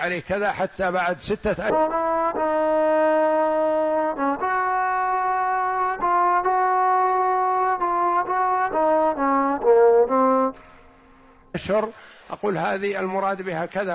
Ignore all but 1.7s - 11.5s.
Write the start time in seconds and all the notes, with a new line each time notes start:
1.70 D#4
1.89 E4
2.35 D#4
4.16 C#4
4.40 F#4
6.01 F4
6.44 F#4
7.80 F4
8.26 F#4
8.72 D#4
9.16 C#4
9.62 A#3
10.07 C4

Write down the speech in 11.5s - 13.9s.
أشهر أقول هذه المراد بها كذا